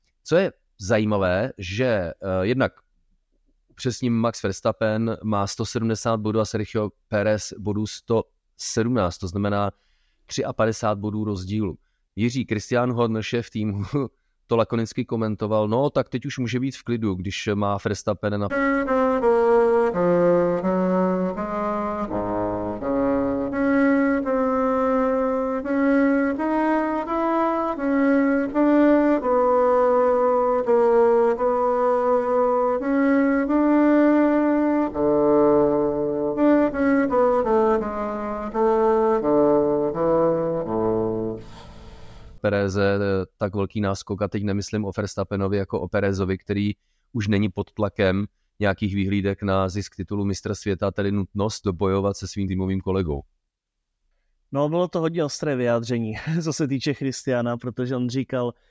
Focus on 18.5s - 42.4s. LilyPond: \new Staff \with { instrumentName = "bassoon" } { \time 4/4 \tempo 4 = 84 cis'8 c'8 ais4 f4 fis4 | gis4 gis,4 cis4 cis'4 | c'2 cis'4 dis'4 | e'4 cis'4 d'4 b4~ |
b4 ais4 b2 | cis'4 d'2 d4~ | d4 d'8 cis'8 b8 a8 gis4 | a4 d4 e4 a,4 | }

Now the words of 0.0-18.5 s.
Co je zajímavé, že uh, jednak přes ním Max Verstappen má 170 bodů a Sergio Perez bodů 117, to znamená 53 bodů rozdílu. Jiří Christian Horner, šéf týmu, to lakonicky komentoval, no tak teď už může být v klidu, když má Verstappen na